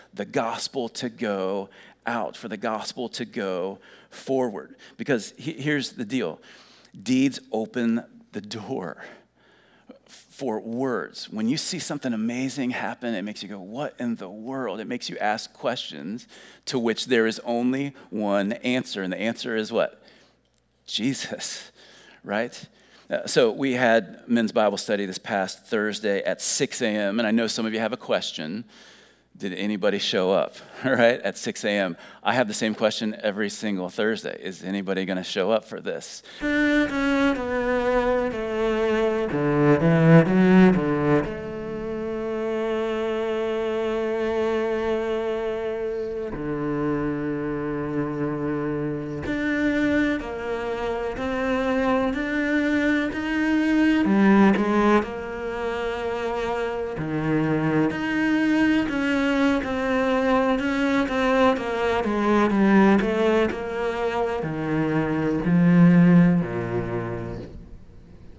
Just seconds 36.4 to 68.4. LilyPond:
\new Staff \with { instrumentName = "cello" } { \time 4/4 \tempo 4 = 62 d'8 cis'8 b4 a4 d8 e8 | fis8 d8 a2.~ | a2~ a16 d4.~ d16~ | d4~ d16 d'4 ais4 c'8.~ |
c'16 d'4 dis'4 g8 gis8 ais8.~ | ais4~ ais16 dis4 dis'4 cis'8. | c'4 cis'8 c'8 ais8 gis8 g8 a8 | ais4 dis4 f4 ais,4 | }